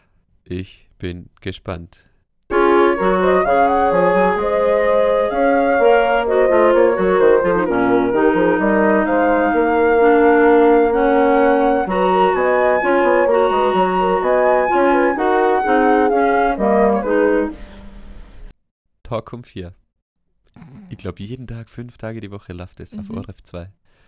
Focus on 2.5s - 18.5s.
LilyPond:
<<
  \new Staff \with { instrumentName = "flute" } { \time 4/4 \tempo 4 = 128 cis''4. dis''8 f''8 fis''8 gis''4 | dis''2 f''2 | dis''4 cis''4 c''4 ais'4~ | ais'4 dis''4 f''2~ |
f''2 fis''2 | ais''4 gis''2 ais''4~ | ais''4 gis''2 fis''4~ | fis''4 f''4 dis''8. cis''16 b'4 | }
  \new Staff \with { instrumentName = "horn" } { \time 4/4 gis'4 ais'8 c''8 cis''2 | c''2 cis''2 | c''4. ais'4 a'8 f'4 | g'8 gis'8 ais'4 c''4 ais'4~ |
ais'2 cis''2 | b'8 ais'8 dis''4 cis''4. b'8 | cis''8 ais'8 dis''4 cis''8 b'8 ais'4 | gis'2 ais'4 gis'4 | }
  \new Staff \with { instrumentName = "clarinet" } { \time 4/4 f'4 fis'4 gis'2~ | gis'2. ais'4 | fis'8 f'4 fis'4 f'16 dis'16 cis'4 | dis'1 |
d'2 cis'2 | fis'2 f'4 fis'4~ | fis'2 f'4 fis'4 | dis'4 cis'4 ais4 dis'4 | }
  \new Staff \with { instrumentName = "bassoon" } { \time 4/4 cis'4 fis4 cis4 f8 fis8 | gis2 cis'4 ais4~ | ais8 a8 ais8 fis8 dis8 f8 ais,4 | dis8 f8 g4 gis4 ais4~ |
ais1 | fis4 b4 cis'8 b8 ais8 gis8 | fis4 b4 cis'4 dis'4 | c'4 cis'4 g4 gis4 | }
>>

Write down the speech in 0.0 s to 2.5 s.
Ich bin gespannt.